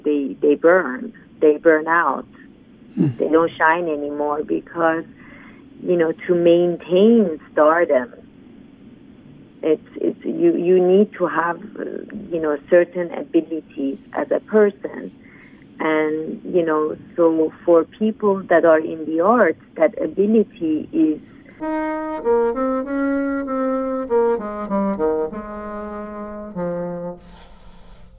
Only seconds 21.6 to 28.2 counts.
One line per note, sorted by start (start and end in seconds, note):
21.60 22.22 D#4
22.23 22.53 A#3
22.53 22.83 C4
22.83 23.45 C#4
23.45 24.07 C4
24.09 24.38 A#3
24.38 24.68 G#3
24.68 24.97 G3
24.97 25.27 D#3
25.31 26.54 G#3
26.54 27.16 F3